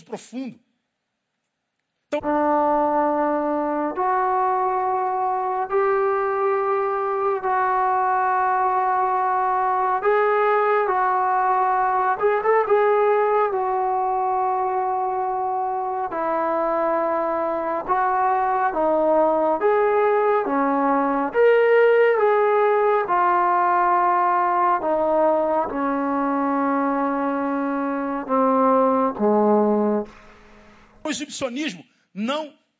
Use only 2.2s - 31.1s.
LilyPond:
\new Staff \with { instrumentName = "trombone" } { \time 4/4 \tempo 4 = 69 d'2 fis'2 | g'2 fis'2~ | fis'4 gis'4 fis'4. gis'16 a'16 | gis'4 fis'2. |
e'2 fis'4 dis'4 | gis'4 cis'4 ais'4 gis'4 | f'2 dis'4 cis'4~ | cis'2 c'4 gis4 | }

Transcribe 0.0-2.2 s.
profundo. Então